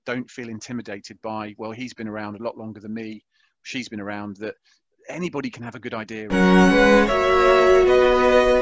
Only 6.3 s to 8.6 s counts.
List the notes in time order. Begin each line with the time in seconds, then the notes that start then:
6.30 F#3 C#4 A#4 F#5
6.70 G#3 B4
7.06 A#3 F#4 C#5 E5
7.85 B3 B4 D#5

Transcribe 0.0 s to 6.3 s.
don't feel intimidated by well he's been around a lot longer than me she's been around that anybody can have a good idea